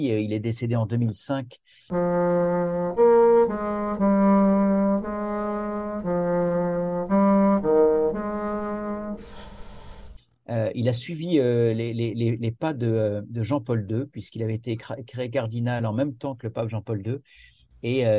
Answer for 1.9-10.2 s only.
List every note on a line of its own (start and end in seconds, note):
1.90 2.93 F3
2.95 3.47 A#3
3.47 3.98 G#3
3.98 5.01 G3
5.01 6.03 G#3
6.03 7.06 F3
7.08 7.59 G3
7.62 8.12 D#3
8.12 9.16 G#3